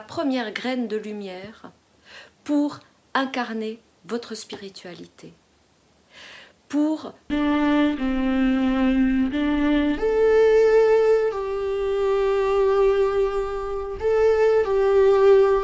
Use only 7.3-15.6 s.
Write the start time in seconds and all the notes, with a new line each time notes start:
7.30 D4
7.97 C4
9.31 D4
9.98 A4
11.31 G4
13.99 A4
14.64 G4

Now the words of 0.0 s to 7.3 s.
première graine de lumière pour incarner votre spiritualité. Pour